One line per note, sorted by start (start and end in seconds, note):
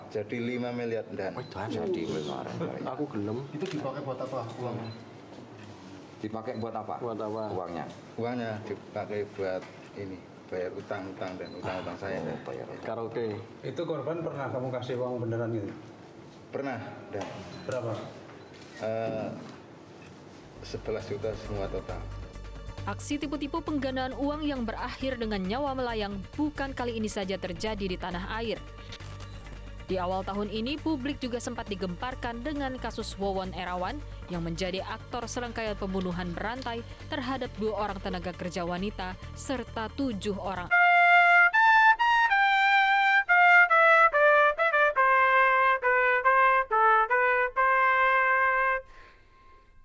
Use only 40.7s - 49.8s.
40.70 41.52 F5
41.52 41.95 A5
41.98 42.29 A#5
42.29 43.26 G5
43.28 43.69 F5
43.69 44.12 E5
44.12 44.55 D5
44.57 44.71 E5
44.71 44.93 D5
44.96 45.82 C5
45.82 46.23 B4
46.23 46.66 C5
46.70 47.09 A4
47.09 47.52 B4
47.56 48.84 C5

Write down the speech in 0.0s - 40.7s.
Jadi 5 miliar dan. Oh, jadi kemarin. Aku gelem. Itu dipakai buat apa uangnya? Dipakai buat apa? Buat apa? Uangnya. Uangnya dipakai buat ini bayar utang-utang dan utang-utang saya. Oh, bayar karaoke. Itu korban pernah kamu kasih uang beneran gitu? Pernah. Dan berapa? Uh, 11 juta semua total. Aksi tipu-tipu penggandaan uang yang berakhir dengan nyawa melayang bukan kali ini saja terjadi di tanah air. Di awal tahun ini, publik juga sempat digemparkan dengan kasus Wawon Erawan yang menjadi aktor serangkaian pembunuhan berantai terhadap dua orang tenaga kerja wanita serta tujuh orang